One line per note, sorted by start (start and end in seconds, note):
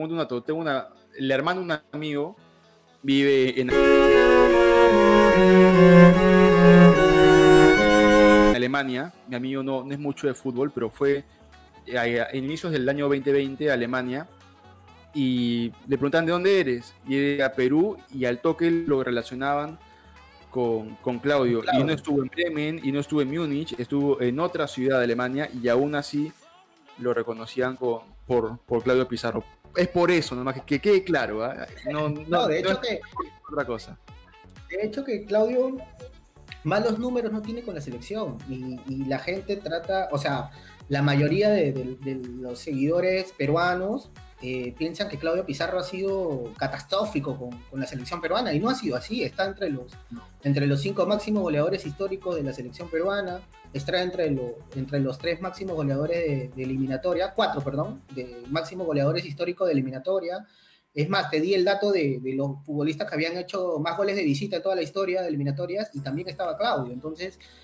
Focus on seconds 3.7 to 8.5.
3.70 4.11 C#4
3.70 5.31 F4
3.70 4.50 G#4
3.70 6.94 C#5
4.12 4.50 B3
4.50 4.90 A#3
4.50 5.72 A#4
4.90 5.31 G#3
5.31 5.73 F#3
5.31 6.13 F#4
5.72 6.14 F3
5.72 6.12 C5
6.14 6.51 F#3
6.14 6.96 G#4
6.14 7.76 C#5
6.51 6.92 F3
6.94 7.76 D#3
6.94 7.77 F#4
6.94 8.54 F#5
7.76 8.54 G#3
7.76 8.54 D#4
7.76 8.54 C5